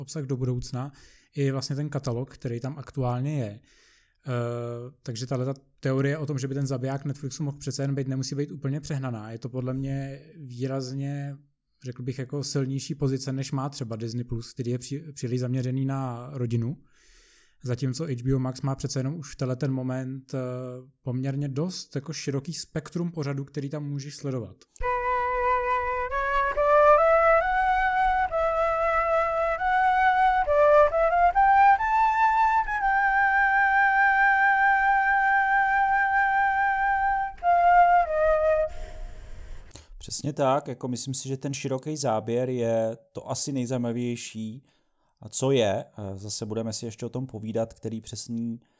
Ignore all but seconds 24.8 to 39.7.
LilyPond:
\new Staff \with { instrumentName = "flute" } { \time 4/4 \tempo 4 = 138 b'2. cis''4 | d''4 e''4 fis''2 | e''2. fis''4~ | fis''4 d''4 e''8 f''8 g''4 |
a''2 gis''8 g''4.~ | g''1~ | g''1~ | g''4 f''4. dis''4. | }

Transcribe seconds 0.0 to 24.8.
obsah do budoucna, i vlastně ten katalog, který tam aktuálně je. Uh, takže tahle ta teorie o tom, že by ten zabiják Netflixu mohl přece jen být, nemusí být úplně přehnaná. Je to podle mě výrazně, řekl bych, jako silnější pozice, než má třeba Disney+, který je příliš zaměřený na rodinu. Zatímco HBO Max má přece jenom už v tenhle ten moment eh, poměrně dost jako široký spektrum pořadů, který tam můžeš sledovat.